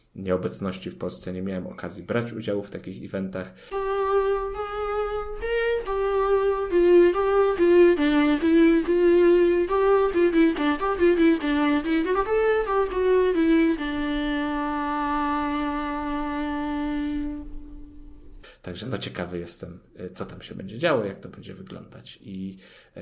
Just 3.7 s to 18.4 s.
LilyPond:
\new Staff \with { instrumentName = "viola" } { \time 4/4 \tempo 4 = 140 g'2 gis'2 | ais'4 g'2 f'4 | g'4 f'4 d'4 e'4 | f'2 g'4 f'8 e'8 |
d'8 g'8 f'8 e'8 d'4 e'8 fis'16 g'16 | a'4 g'8 fis'4 e'4 d'8~ | d'1~ | d'1 | }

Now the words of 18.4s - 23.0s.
także no ciekawy jestem, co tam się będzie działo, jak to będzie wyglądać i